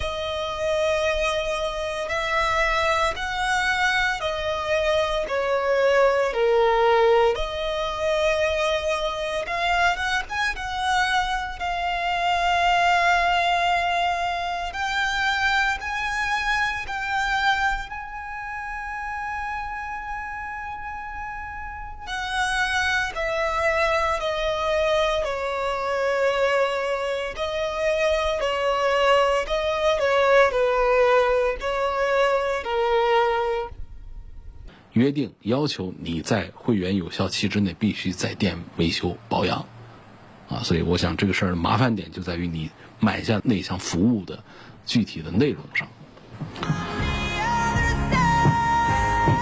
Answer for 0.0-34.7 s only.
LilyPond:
\new Staff \with { instrumentName = "violin" } { \time 4/4 \tempo 4 = 57 dis''2 e''4 fis''4 | dis''4 cis''4 ais'4 dis''4~ | dis''4 f''8 fis''16 gis''16 fis''4 f''4~ | f''2 g''4 gis''4 |
g''4 gis''2.~ | gis''4 fis''4 e''4 dis''4 | cis''2 dis''4 cis''4 | dis''8 cis''8 b'4 cis''4 ais'4 | }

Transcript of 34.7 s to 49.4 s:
约定要求你在会员有效期之内必须在店维修保养，啊，所以我想这个事儿麻烦点就在于你买下那项服务的具体的内容上。